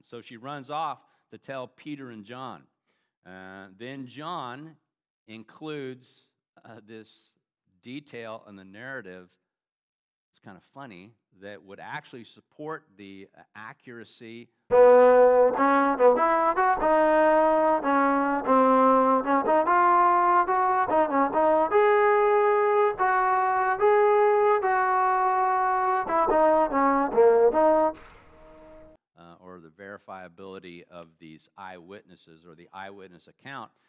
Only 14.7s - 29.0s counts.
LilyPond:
\new Staff \with { instrumentName = "trombone" } { \time 4/4 \tempo 4 = 145 b2 cis'4 b8 e'8~ | e'8 fis'8 dis'2~ dis'8 cis'8~ | cis'4 c'2 cis'8 dis'8 | f'2 fis'4 dis'8 cis'8 |
dis'4 gis'2. | fis'2 gis'2 | fis'2.~ fis'8 e'8 | dis'4 cis'4 ais4 dis'4 | }